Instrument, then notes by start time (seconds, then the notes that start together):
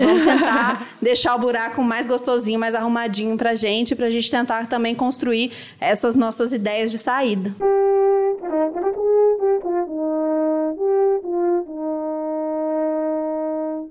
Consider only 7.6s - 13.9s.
horn
7.60 G4
8.41 F4
8.50 D#4
8.73 F4
8.82 G4
8.96 G#4
9.38 G4
9.64 F4
9.86 D#4
10.77 G4
11.23 F4
11.66 D#4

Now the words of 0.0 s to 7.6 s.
Vamos tentar deixar o buraco mais gostosinho, mais arrumadinho pra gente, pra gente tentar também construir essas nossas ideias de saída.